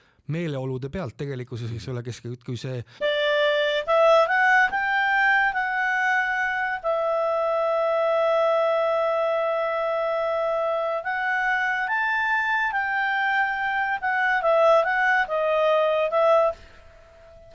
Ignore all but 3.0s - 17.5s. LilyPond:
\new Staff \with { instrumentName = "clarinet" } { \time 4/4 \tempo 4 = 142 d''2 e''4 fis''4 | g''2 fis''2~ | fis''4 e''2.~ | e''1~ |
e''2. fis''4~ | fis''4 a''2 g''4~ | g''2 fis''4 e''4 | fis''4 dis''2 e''4 | }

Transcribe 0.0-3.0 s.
meeleolude pealt tegelikkuses, eks ole, kes, kui see